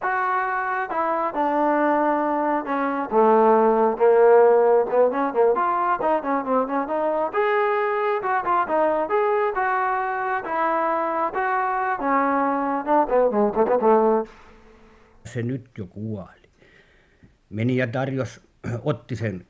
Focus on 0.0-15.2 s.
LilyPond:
\new Staff \with { instrumentName = "trombone" } { \time 4/4 \tempo 4 = 135 fis'2 e'4 d'4~ | d'2 cis'4 a4~ | a4 ais2 b8 cis'8 | ais8 f'4 dis'8 cis'8 c'8 cis'8 dis'8~ |
dis'8 gis'2 fis'8 f'8 dis'8~ | dis'8 gis'4 fis'2 e'8~ | e'4. fis'4. cis'4~ | cis'4 d'8 b8 gis8 a16 b16 a4 | }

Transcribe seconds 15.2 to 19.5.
se nyt jo kuoli. Meni ja tarjosi otti sen